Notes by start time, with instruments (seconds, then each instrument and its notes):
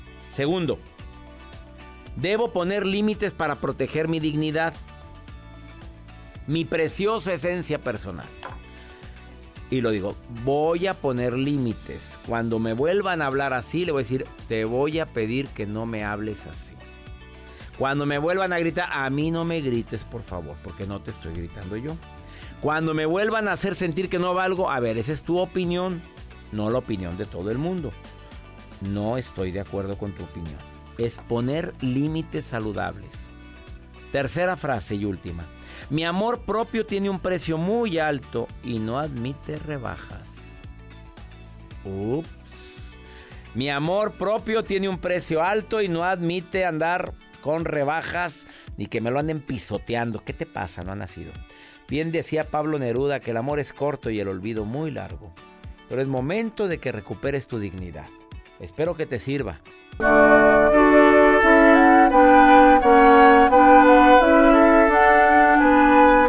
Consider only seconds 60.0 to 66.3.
60.00 bassoon D3, clarinet A3, oboe F#4, flute D5
60.70 bassoon D4, clarinet F#4, oboe A4
61.41 bassoon C#4, clarinet E4, flute E5
61.74 flute F#5
62.09 bassoon B3, clarinet D4, oboe B4, flute G5
62.80 bassoon A#3, clarinet C#4, oboe C#5, flute F#5
63.48 bassoon B3, clarinet D4, oboe B4, flute G5
63.86 flute F#5
64.20 bassoon C#4, clarinet E4, flute E5
64.53 oboe A4
64.87 bassoon D4, clarinet D4, flute F#5
65.58 bassoon B3, oboe B4, flute G#5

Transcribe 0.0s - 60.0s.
Segundo, debo poner límites para proteger mi dignidad, mi preciosa esencia personal. Y lo digo, voy a poner límites. Cuando me vuelvan a hablar así, le voy a decir, te voy a pedir que no me hables así. Cuando me vuelvan a gritar, a mí no me grites, por favor, porque no te estoy gritando yo. Cuando me vuelvan a hacer sentir que no valgo, a ver, esa es tu opinión, no la opinión de todo el mundo. No estoy de acuerdo con tu opinión. Es poner límites saludables. Tercera frase y última. Mi amor propio tiene un precio muy alto y no admite rebajas. Ups. Mi amor propio tiene un precio alto y no admite andar con rebajas ni que me lo anden pisoteando. ¿Qué te pasa? No ha nacido. Bien decía Pablo Neruda que el amor es corto y el olvido muy largo. Pero es momento de que recuperes tu dignidad. Espero que te sirva.